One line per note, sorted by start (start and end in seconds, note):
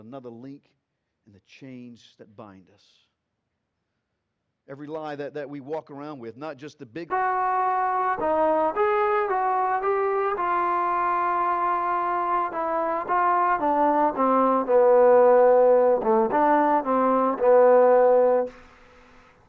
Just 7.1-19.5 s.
7.10 8.18 F#4
8.20 8.74 D#4
8.75 9.29 G#4
9.29 9.81 F#4
9.81 10.36 G4
10.36 12.52 F4
12.52 13.06 E4
13.08 13.59 F4
13.59 14.13 D4
14.16 14.66 C4
14.66 16.01 B3
16.03 16.30 A3
16.31 16.84 D4
16.84 17.38 C4
17.38 18.46 B3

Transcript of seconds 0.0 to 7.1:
another link in the chains that bind us. Every lie that, that we walk around with, not just the big